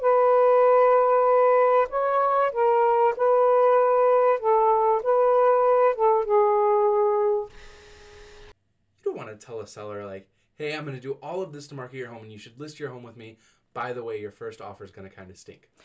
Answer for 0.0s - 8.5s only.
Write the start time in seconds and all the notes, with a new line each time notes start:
0.00 B4
1.89 C#5
2.52 A#4
3.16 B4
4.39 A4
5.02 B4
5.94 A4
6.24 G#4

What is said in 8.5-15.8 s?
you don't want to tell a seller like, "Hey, I'm going to do all of this to market your home, and you should list your home with me." By the way, your first offer is going to kind of stink.